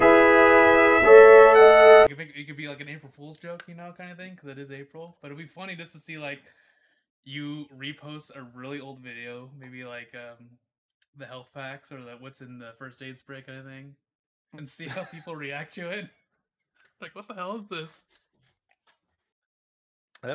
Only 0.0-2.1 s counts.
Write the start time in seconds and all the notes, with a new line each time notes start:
0.00 E4 G#4 B4 E5
1.03 A3 A4 C#5
1.54 D#5 F#5